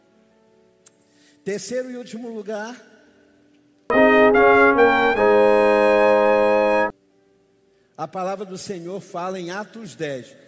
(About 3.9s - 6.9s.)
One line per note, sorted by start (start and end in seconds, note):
3.90 4.34 C4
3.90 4.33 D#4
3.90 4.76 G#4
3.90 4.31 D#5
4.33 5.16 C#4
4.33 4.75 C#4
4.33 4.74 F5
4.75 5.15 A#3
4.75 5.16 A#4
4.75 5.15 G5
5.15 6.89 G#3
5.15 6.90 D#4
5.15 6.90 C5
5.15 6.90 G#5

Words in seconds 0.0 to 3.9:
Terceiro e último lugar,